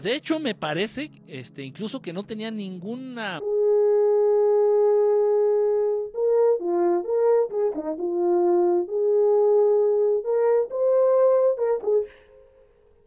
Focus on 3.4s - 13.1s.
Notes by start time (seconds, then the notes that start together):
3.40 G#4
6.14 A#4
6.59 F4
7.04 A#4
7.50 G#4
7.75 D#4
7.98 F4
8.88 G#4
10.23 A#4
10.70 C5
11.57 A#4
11.83 G#4